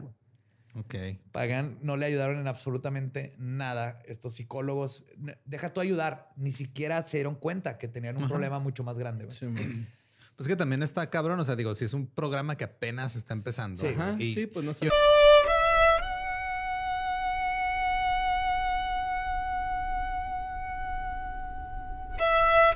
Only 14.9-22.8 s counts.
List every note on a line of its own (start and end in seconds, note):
14.90 15.46 D5
15.47 16.01 E5
16.01 22.18 F#5
22.19 22.75 E5